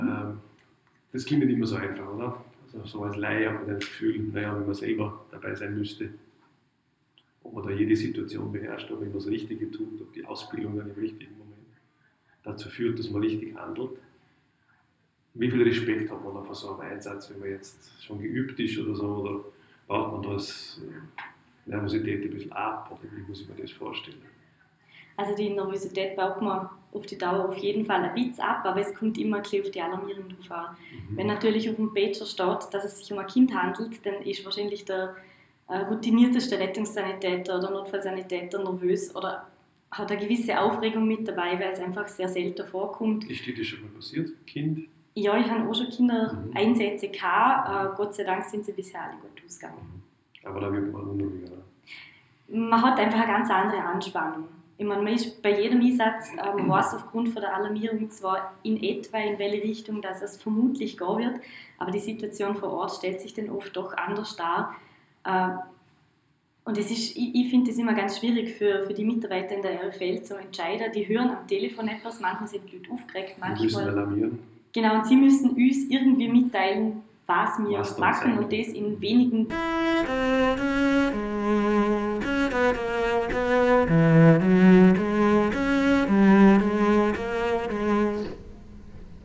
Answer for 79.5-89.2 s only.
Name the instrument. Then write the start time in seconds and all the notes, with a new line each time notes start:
cello
79.50 E4
80.06 C4
80.57 C#4
81.12 G#3
82.24 C#4
82.51 B3
82.74 A#3
83.33 B3
83.88 E3
84.40 F#3
84.97 G#3
85.53 C#4
86.07 G3
86.60 G#3
87.15 A#3
87.69 G#3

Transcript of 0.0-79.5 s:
Ähm, das klingt nicht immer so einfach, oder? Also so als Laie hat man das Gefühl, naja, wenn man selber dabei sein müsste, ob man da jede Situation beherrscht, ob man das Richtige tut, ob die Ausbildung dann im richtigen Moment dazu führt, dass man richtig handelt. Wie viel Respekt hat man da vor so einem Einsatz, wenn man jetzt schon geübt ist oder so, oder baut man das äh, Nervosität ein bisschen ab, oder wie muss ich mir das vorstellen? Also die Nervosität baut man auf die Dauer auf jeden Fall ein bisschen ab, aber es kommt immer ein auf die Alarmierung drauf an. Mhm. Wenn natürlich auf dem Pager steht, dass es sich um ein Kind handelt, dann ist wahrscheinlich der äh, routinierteste Rettungssanitäter oder Notfallsanitäter nervös oder hat eine gewisse Aufregung mit dabei, weil es einfach sehr selten vorkommt. Ist dir das schon mal passiert, Kind? Ja, ich habe auch schon Kindereinsätze mhm. gehabt. Äh, Gott sei Dank sind sie bisher alle gut ausgegangen. Aber da wird man unruhiger. man hat einfach eine ganz andere Anspannung. Ich meine, man ist bei jedem Einsatz, äh, man weiß aufgrund von der Alarmierung zwar in etwa, in welche Richtung dass es vermutlich gehen wird, aber die Situation vor Ort stellt sich dann oft doch anders dar. Äh, und es ist, ich, ich finde es immer ganz schwierig für, für die Mitarbeiter in der RFL zu entscheiden. Die hören am Telefon etwas, manchmal sind die Leute aufgeregt, manchmal. müssen alarmieren. Genau, und sie müssen uns irgendwie mitteilen, was wir Was machen und das in wenigen